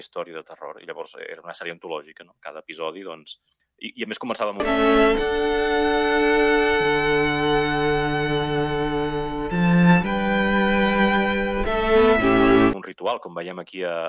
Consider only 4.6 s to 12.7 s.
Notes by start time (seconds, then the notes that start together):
4.60 A3 C#4 A4 E5
5.16 D4 F#5
6.80 D3
9.50 F3 A5
10.01 G3 B4 G5
11.65 A3 A4 E5
11.94 B3
12.18 A2 C#4 G4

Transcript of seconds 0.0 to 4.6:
història de terror. I llavors era una sèrie antològica, no? Cada episodi, doncs... I, i a més començava amb